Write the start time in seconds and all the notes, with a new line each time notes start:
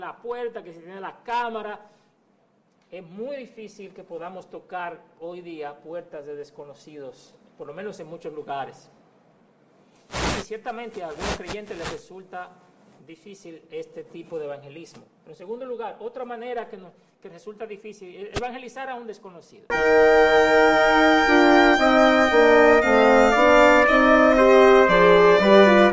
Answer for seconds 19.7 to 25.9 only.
19.70 D#3 D#4 A#4 G5
20.74 D#4
21.26 D4 F4
21.76 C4 D#4 D#5
22.31 A#3 D4
22.81 A3 C4 F5
23.31 B3 D4 D5
23.85 C4 D#4 D#5
24.36 G4 C5
24.88 F3 G#4 D5
25.39 G3 G4 B4
25.66 F4